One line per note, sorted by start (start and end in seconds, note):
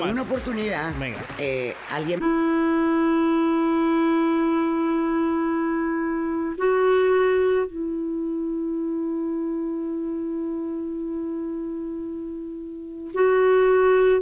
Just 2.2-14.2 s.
2.20 6.56 E4
6.57 7.66 F#4
7.66 13.11 E4
13.14 14.21 F#4